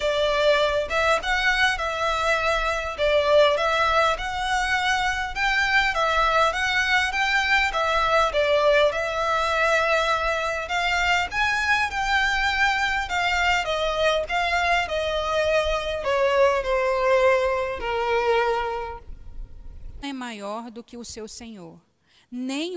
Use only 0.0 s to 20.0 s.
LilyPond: \new Staff \with { instrumentName = "violin" } { \time 4/4 \tempo 4 = 101 d''4. e''8 fis''4 e''4~ | e''4 d''4 e''4 fis''4~ | fis''4 g''4 e''4 fis''4 | g''4 e''4 d''4 e''4~ |
e''2 f''4 gis''4 | g''2 f''4 dis''4 | f''4 dis''2 cis''4 | c''2 ais'2 | }